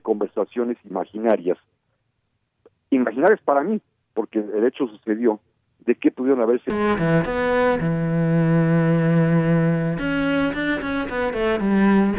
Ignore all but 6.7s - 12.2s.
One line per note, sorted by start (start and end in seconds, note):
6.70 6.97 G#3
6.98 7.24 E3
7.24 7.79 B3
7.80 9.98 E3
9.98 10.53 C#4
10.53 10.81 D4
10.81 11.08 C#4
11.09 11.33 B3
11.33 11.59 A3
11.59 12.14 G3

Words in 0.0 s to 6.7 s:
conversaciones imaginarias. Imaginarias para mí, porque el hecho sucedió, de qué pudieron haberse